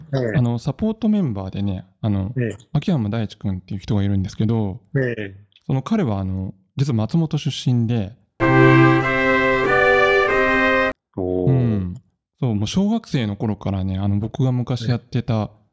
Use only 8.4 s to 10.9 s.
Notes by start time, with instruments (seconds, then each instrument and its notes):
8.40 double bass C3, viola E4, trumpet G4 C5
9.00 double bass C4, viola G4, trumpet C5 E5
9.66 double bass B3, trumpet D5
10.28 double bass C4, trumpet C5 D#5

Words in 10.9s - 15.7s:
うん。そう、もう小学生の頃からね、あの、僕が昔やってた